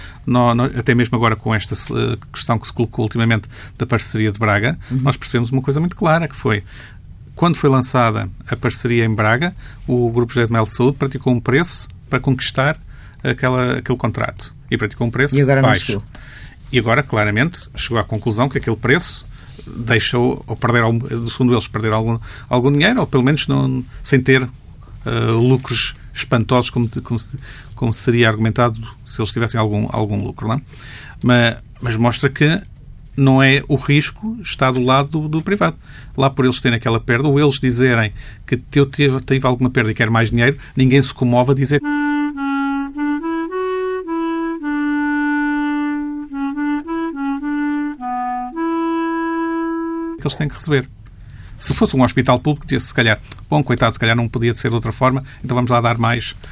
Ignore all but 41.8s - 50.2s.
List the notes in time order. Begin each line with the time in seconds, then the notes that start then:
41.80 D4
42.32 C#4
42.94 D4
43.19 E4
43.48 F#4
44.03 E4
44.59 D4
46.28 C#4
46.53 D4
46.84 E4
47.11 C#4
47.39 D4
47.97 B3
48.52 E4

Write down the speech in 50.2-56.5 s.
que eles têm que receber. Se fosse um hospital público, dizia-se, se calhar, bom, coitado, se calhar não podia ser de outra forma, então vamos lá dar mais